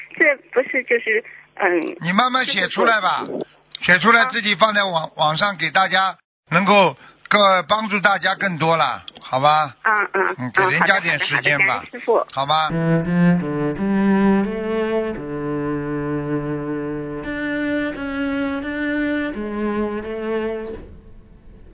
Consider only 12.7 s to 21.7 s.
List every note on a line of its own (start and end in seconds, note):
12.70 13.05 E3
13.05 13.40 F3
13.40 13.75 D3
13.78 14.44 G3
14.44 15.14 A3
15.16 17.23 D3
17.23 17.93 D4
17.95 18.62 C#4
18.62 19.32 D4
19.34 20.03 G#3
20.03 20.73 A3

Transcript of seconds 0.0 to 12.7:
这不是就是嗯你慢慢写出来吧，写出来自己放在网网上给大家，能够个帮助大家更多了，好吧？嗯嗯嗯给人家点时间吧师傅好吧？